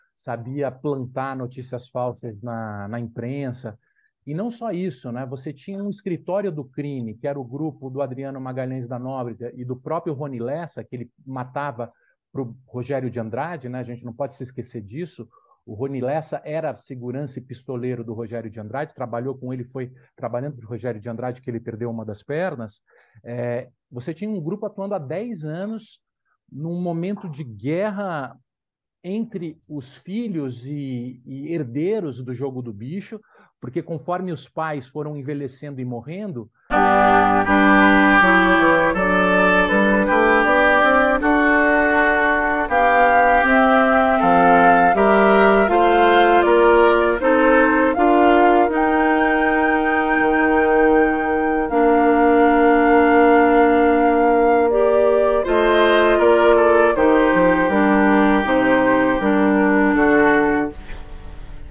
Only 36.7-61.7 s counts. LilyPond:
<<
  \new Staff \with { instrumentName = "flute" } { \time 4/4 \tempo 4 = 80 g'4 b'4 cis''4 d''4 | b'4 d''4 a'2 | f''4 e''4 f''4 e''4 | f''4 d''4 c''4 f''4 |
g''1 | f''1 | d''4 dis''4 d''4 c''4 | ais'4 c''4 ais'4 a'4 | }
  \new Staff \with { instrumentName = "oboe" } { \time 4/4 d'4 g'2 a'4~ | a'8 g'4. fis'2 | g'2 a'4 ais'4 | c''4 ais'4 a'4 ais'4~ |
ais'1~ | ais'1~ | ais'4 c''4 ais'8 a'8 g'4~ | g'2. fis'4 | }
  \new Staff \with { instrumentName = "clarinet" } { \time 4/4 b4 d'4 e'4 d'4~ | d'1~ | d'4 c'2 g'4 | f'2 dis'4 f'4 |
dis'1 | d'1 | g'4 f'2 dis'4 | d'4 dis'4 d'2 | }
  \new Staff \with { instrumentName = "bassoon" } { \time 4/4 g,4 g4 fis8 e8 fis4 | g8 a8 b8 c'8 d'2 | b4 c'4 f4 g4 | a4 ais4 c'4 d'4 |
dis'2 dis2 | ais1~ | ais4 a4 ais4 dis8 f8 | g4 c4 g4 d4 | }
>>